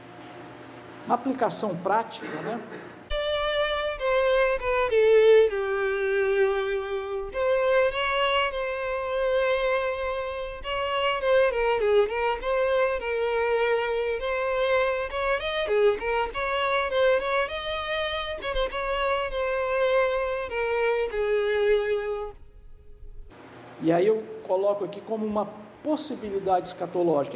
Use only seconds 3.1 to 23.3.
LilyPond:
\new Staff \with { instrumentName = "violin" } { \time 4/4 \tempo 4 = 100 d''4. c''4 b'8 a'4 | g'2. c''4 | cis''4 c''2.~ | c''8 cis''4 c''8 ais'8 gis'8 ais'8 c''8~ |
c''8 ais'2 c''4. | cis''8 dis''8 gis'8 ais'8 cis''4 c''8 cis''8 | dis''4. cis''16 c''16 cis''4 c''4~ | c''4 ais'4 gis'2 | }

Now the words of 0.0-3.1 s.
uma aplicação prática, né?